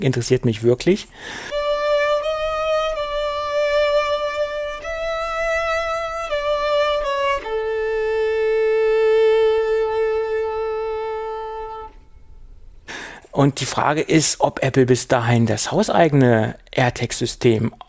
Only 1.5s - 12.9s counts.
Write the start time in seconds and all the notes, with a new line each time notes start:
1.50 D5
2.22 D#5
2.95 D5
4.82 E5
6.29 D5
7.04 C#5
7.43 A4